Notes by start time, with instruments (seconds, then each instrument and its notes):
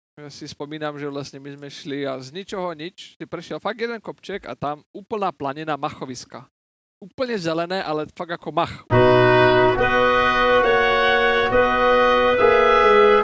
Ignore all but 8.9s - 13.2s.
8.90 tuba B2, trombone D#4, clarinet F#4, oboe B4
9.75 tuba B3, trombone F#4, clarinet B4, oboe D#5
10.62 tuba A#3, clarinet C#5, oboe F#5
11.51 tuba B3, clarinet B4, oboe D#5
12.37 tuba A#3, trombone G#4, oboe E5
12.82 tuba G#3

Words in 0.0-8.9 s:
Ja si spomínam, že vlastne my sme šli a z ničoho nič si prešiel fakt jeden kopček a tam úplná planina machoviska. Úplne zelené, ale fakt ako mach.